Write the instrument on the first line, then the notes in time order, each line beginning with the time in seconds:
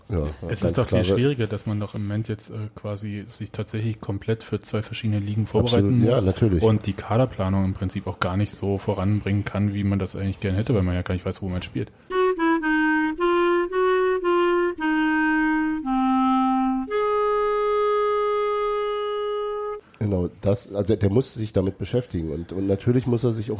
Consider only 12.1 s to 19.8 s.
clarinet
12.10 F#4
12.36 E4
12.59 D#4
13.17 F4
13.68 F#4
14.20 F4
14.78 D#4
15.81 C4
16.87 G#4